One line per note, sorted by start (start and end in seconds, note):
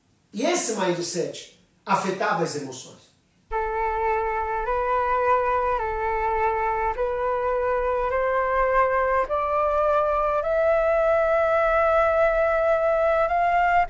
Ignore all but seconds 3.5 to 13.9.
3.51 4.65 A4
4.65 5.78 B4
5.78 6.94 A4
6.96 8.10 B4
8.10 9.25 C5
9.28 10.42 D5
10.42 13.28 E5
13.28 13.85 F5